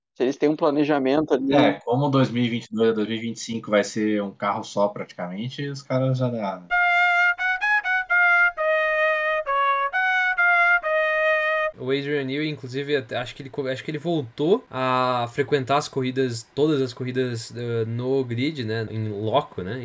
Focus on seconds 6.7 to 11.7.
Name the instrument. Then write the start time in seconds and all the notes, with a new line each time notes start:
trumpet
6.70 F5
7.38 F#5
7.60 G#5
7.83 F#5
8.09 F5
8.57 D#5
9.45 C#5
9.92 F#5
10.36 F5
10.82 D#5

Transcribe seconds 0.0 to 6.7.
Se eles têm um planejamento ali. É, como 2022 a 2025 vai ser um carro só praticamente, os caras já dá.